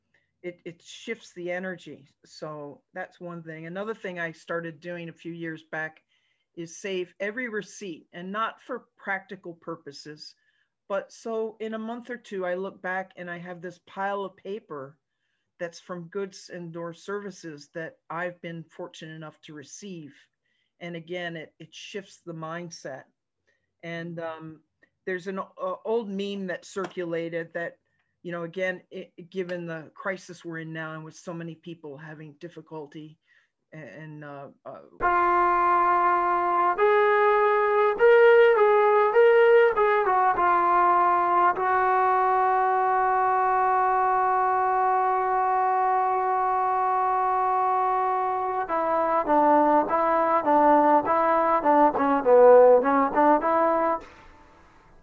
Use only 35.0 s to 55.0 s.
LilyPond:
\new Staff \with { instrumentName = "trombone" } { \time 4/4 \tempo 4 = 101 f'2. gis'4~ | gis'4 ais'4 gis'4 ais'4 | gis'8 fis'8 f'2 fis'4~ | fis'1~ |
fis'1~ | fis'2. e'4 | d'4 e'4 d'4 e'4 | d'8 cis'8 b4 cis'8 d'8 e'4 | }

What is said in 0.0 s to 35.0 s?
It it shifts the energy. So that's one thing. Another thing I started doing a few years back is save every receipt and not for practical purposes, but so in a month or two I look back and I have this pile of paper that's from goods and or services that I've been fortunate enough to receive. And again, it, it shifts the mindset. And um, there's an uh, old meme that circulated that, you know, again, it, given the crisis we're in now and with so many people having difficulty and uh, uh,